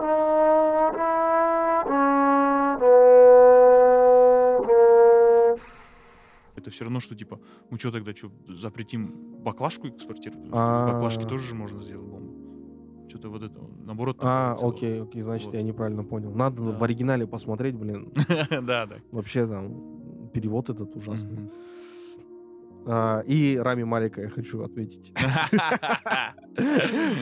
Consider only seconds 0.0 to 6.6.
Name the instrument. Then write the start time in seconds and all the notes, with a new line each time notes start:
trombone
0.00 D#4
0.93 E4
1.87 C#4
2.78 B3
4.64 A#3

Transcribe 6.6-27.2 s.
Это все равно, что типа мы что тогда что, запретим баклажку экспортировать? А. Баклажки тоже же можно сделать бомбу. Что-то вот это. Наоборот. А, окей, окей, значит, Вот. я неправильно понял. Надо Да. в оригинале посмотреть, блин. Да, да. Вообще там перевод этот ужасный. А, и Рами Малика я хочу отметить.